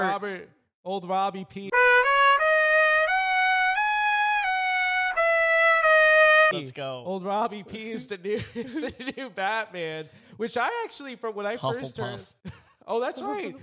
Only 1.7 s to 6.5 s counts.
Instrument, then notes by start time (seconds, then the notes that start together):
trumpet
1.72 B4
2.03 C#5
2.38 D#5
3.07 F#5
3.75 G#5
4.43 F#5
5.16 E5
5.82 D#5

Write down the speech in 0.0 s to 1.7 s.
Robert, old Robbie P.